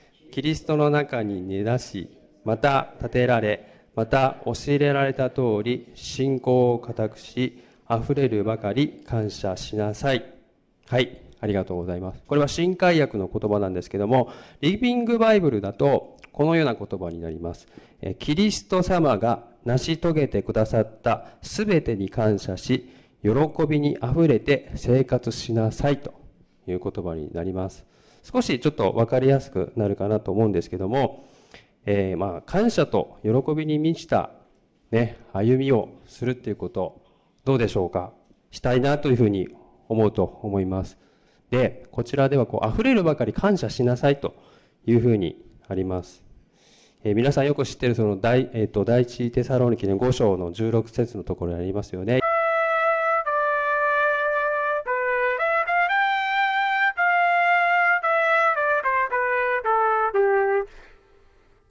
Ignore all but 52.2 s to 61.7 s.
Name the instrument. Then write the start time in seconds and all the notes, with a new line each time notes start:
trumpet
52.20 E5
53.25 D5
54.86 B4
55.38 E5
55.66 F5
55.89 G5
56.96 F5
58.02 E5
58.55 D5
58.84 C5
59.10 B4
59.64 A4
60.14 G4